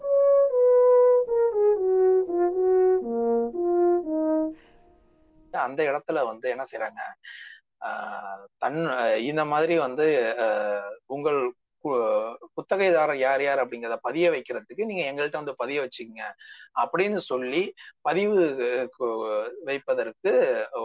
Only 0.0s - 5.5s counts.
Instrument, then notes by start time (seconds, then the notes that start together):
horn
0.00 C#5
0.49 B4
1.27 A#4
1.52 G#4
1.76 F#4
2.27 F4
2.51 F#4
3.01 A#3
3.53 F4
4.03 D#4